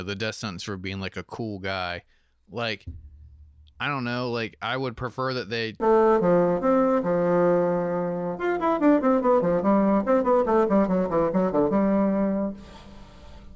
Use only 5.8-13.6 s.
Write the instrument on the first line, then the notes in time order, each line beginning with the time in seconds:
bassoon
5.80 A3
6.20 F3
6.60 C4
7.03 F3
8.38 F4
8.60 E4
8.80 D4
9.00 C4
9.21 B3
9.41 F3
9.62 G3
10.06 C4
10.23 B3
10.46 A3
10.69 G3
10.88 F#3
11.09 E3
11.33 F#3
11.51 D3
11.70 G3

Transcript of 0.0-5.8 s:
the death sentence for being like a cool guy, like, I don't know, like, I would prefer that they